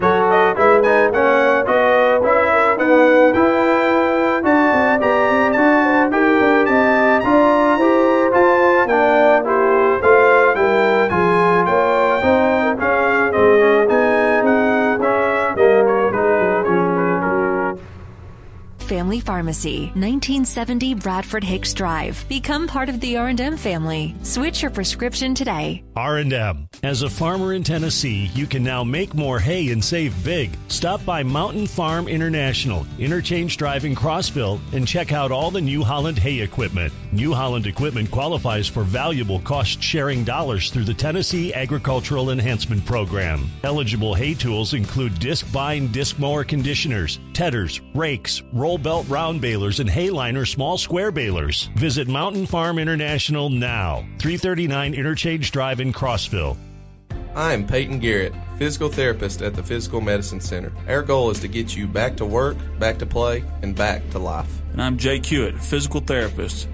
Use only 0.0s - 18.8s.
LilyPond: <<
  \new Staff \with { instrumentName = "trumpet" } { \time 4/4 \tempo 4 = 108 cis''8 dis''8 e''8 gis''8 fis''4 dis''4 | e''4 fis''4 g''2 | a''4 ais''4 a''4 g''4 | a''4 ais''2 a''4 |
g''4 c''4 f''4 g''4 | gis''4 g''2 f''4 | dis''4 gis''4 fis''4 e''4 | dis''8 cis''8 b'4 cis''8 b'8 ais'4 | }
  \new Staff \with { instrumentName = "horn" } { \time 4/4 a'4 b'4 cis''4 b'4~ | b'8 ais'8 b'2. | d''2~ d''8 c''8 ais'4 | dis''4 d''4 c''2 |
d''4 g'4 c''4 ais'4 | gis'4 cis''4 c''8. ais'16 gis'4~ | gis'1 | ais'4 gis'2 fis'4 | }
  \new Staff \with { instrumentName = "trombone" } { \time 4/4 fis'4 e'8 dis'8 cis'4 fis'4 | e'4 b4 e'2 | fis'4 g'4 fis'4 g'4~ | g'4 f'4 g'4 f'4 |
d'4 e'4 f'4 e'4 | f'2 dis'4 cis'4 | c'8 cis'8 dis'2 cis'4 | ais4 dis'4 cis'2 | }
  \new Staff \with { instrumentName = "tuba" } { \time 4/4 fis4 gis4 ais4 b4 | cis'4 dis'4 e'2 | d'8 c'8 b8 c'8 d'4 dis'8 d'8 | c'4 d'4 e'4 f'4 |
ais2 a4 g4 | f4 ais4 c'4 cis'4 | gis4 b4 c'4 cis'4 | g4 gis8 fis8 f4 fis4 | }
>>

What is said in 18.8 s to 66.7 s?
Family Pharmacy, 1970 Bradford Hicks Drive. Become part of the R&M family. Switch your prescription today. R&M. As a farmer in Tennessee, you can now make more hay and save big. Stop by Mountain Farm International, Interchange Drive in Crossville, and check out all the New Holland hay equipment. New Holland equipment qualifies for valuable cost sharing dollars through the Tennessee Agricultural Enhancement Program. Eligible hay tools include Discbine disc mower conditioners, tedders, rakes, roll belt round balers, and Hayliner small square balers. Visit Mountain Farm International now, 339 Interchange Drive in Crossville. I'm Peyton Garrett, physical therapist at the Physical Medicine Center. Our goal is to get you back to work, back to play, and back to life. And I'm Jay Hewitt, physical therapist,